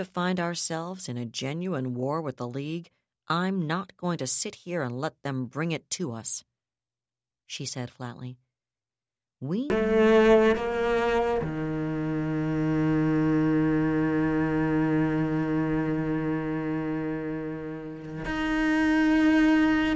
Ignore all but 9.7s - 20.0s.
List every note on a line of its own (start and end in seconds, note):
9.70 10.55 A3
10.55 11.41 A#3
11.41 18.25 D#3
18.25 19.96 D#4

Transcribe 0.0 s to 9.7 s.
to find ourselves in a genuine war with the League, I'm not going to sit here and let them bring it to us, she said flatly. We